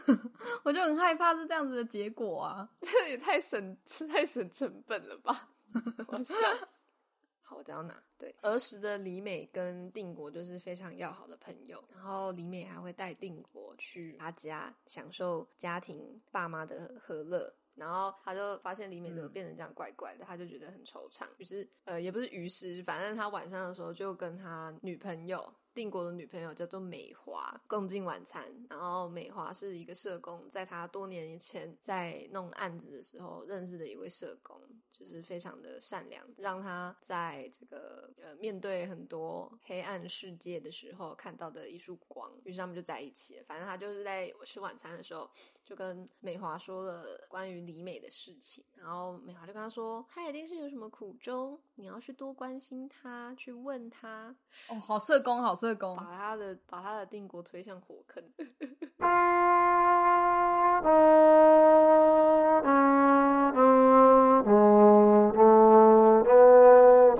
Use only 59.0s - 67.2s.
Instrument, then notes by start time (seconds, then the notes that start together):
trombone
59.02 F4
60.83 D#4
62.63 C#4
63.53 C4
64.44 G#3
65.34 A3
66.25 B3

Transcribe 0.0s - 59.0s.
我就很害怕是这样子的结果啊。这也太省太省成本了吧！我笑死。好，我知道哪。对，儿时的李美跟定国就是非常要好的朋友，然后李美还会带定国去他家享受家庭爸妈的和乐。然后他就发现李美怎么变成这样怪怪的，他就觉得很惆怅。于是，呃，也不是于是，反正他晚上的时候就跟他女朋友定国的女朋友叫做美华共进晚餐。然后美华是一个社工，在他多年前在弄案子的时候认识的一位社工，就是非常的善良，让他在这个呃面对很多黑暗世界的时候看到的一束光。于是他们就在一起了。反正他就是在我吃晚餐的时候。就跟美华说了关于李美的事情，然后美华就跟他说，他一定是有什么苦衷，你要去多关心他，去问他，哦，好社工，好社工把他的把他的定国推向火坑。